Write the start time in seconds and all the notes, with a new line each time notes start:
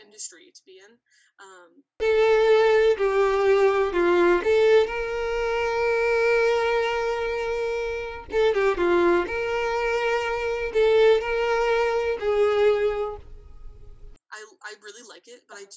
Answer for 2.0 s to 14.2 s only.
2.00 A4
2.97 G4
3.92 F4
4.43 A4
4.87 A#4
8.31 A4
8.54 G4
8.77 F4
9.27 A#4
10.73 A4
11.21 A#4
12.19 G#4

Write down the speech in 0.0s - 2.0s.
industry to be in. Um,